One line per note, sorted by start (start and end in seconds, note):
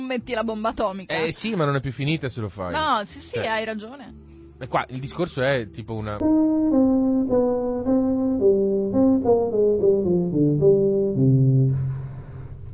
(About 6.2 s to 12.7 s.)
6.20 6.71 D#4
6.71 7.26 C4
7.29 7.85 B3
7.85 8.39 C4
8.39 8.92 G3
8.92 9.20 C4
9.24 9.51 A#3
9.51 9.79 G#3
9.81 10.04 G3
10.04 10.31 F3
10.31 10.59 D3
10.60 11.15 G3
11.15 11.71 C3